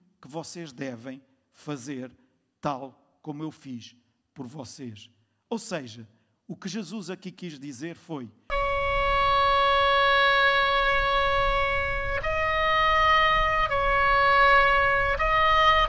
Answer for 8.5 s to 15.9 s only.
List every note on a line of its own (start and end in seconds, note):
8.50 12.20 C#5
12.22 13.69 D#5
13.69 15.17 C#5
15.18 15.88 D#5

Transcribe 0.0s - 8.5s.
que vocês devem fazer, tal como eu fiz por vocês. Ou seja, o que Jesus aqui quis dizer foi: